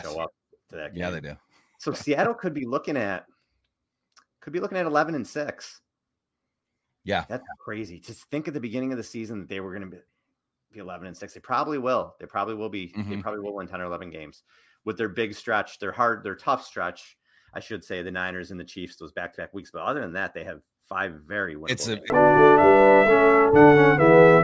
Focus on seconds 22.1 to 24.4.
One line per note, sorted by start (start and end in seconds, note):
22.10 22.33 B3
22.10 23.06 D4
22.10 22.61 F#4
22.10 22.57 D5
22.36 22.59 A3
22.57 23.05 G3
22.57 23.07 B4
22.57 23.49 E5
23.05 23.51 A3
23.05 23.52 C#4
23.05 23.97 A4
23.52 23.98 D3
23.52 23.75 D4
23.52 23.98 F#5
23.75 23.96 C#4
23.96 24.44 E3
23.96 24.42 B3
23.96 24.43 G#4
23.96 24.44 E5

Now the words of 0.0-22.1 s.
show up to that game. Yeah, they do. So Seattle could be looking at could be looking at 11 and 6. Yeah, That's crazy. Just think at the beginning of the season that they were going to be, be 11 and 6. They probably will. They probably will be. They Mhm. probably will win 10 or 11 games with their big stretch, their hard, their tough stretch. I should say the Niners and the Chiefs, those back to back weeks. But other than that, they have five very winnable it's a games.